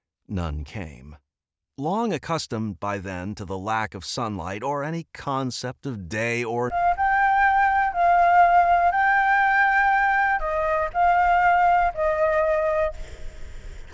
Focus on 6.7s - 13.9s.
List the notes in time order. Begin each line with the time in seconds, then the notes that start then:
6.70 F5
6.96 G5
7.93 F5
8.91 G5
10.39 D#5
10.93 F5
11.94 D#5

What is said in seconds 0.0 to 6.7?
None came. Long accustomed by then to the lack of sunlight or any concept of day or